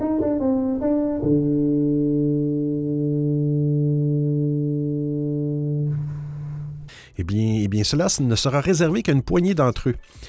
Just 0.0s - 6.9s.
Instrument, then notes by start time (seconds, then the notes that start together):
tuba
0.00 D#4
0.21 D4
0.39 C4
0.81 D4
1.22 D3